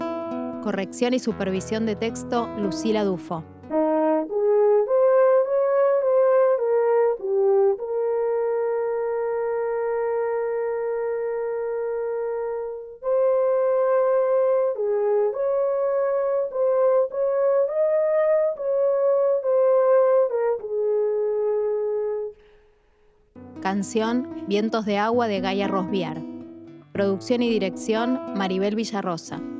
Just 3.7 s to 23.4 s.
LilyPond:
\new Staff \with { instrumentName = "horn" } { \time 4/4 \tempo 4 = 103 dis'4 gis'4 c''4 cis''4 | c''4 ais'4 g'4 ais'4~ | ais'1~ | ais'1 |
c''2. gis'4 | cis''2 c''4 cis''4 | dis''4. cis''4. c''4~ | c''8 ais'8 gis'2. | }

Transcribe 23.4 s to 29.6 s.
Canción, Vientos de Agua de Gaia Rosbiar. Producción y dirección Maribel Villarrosa.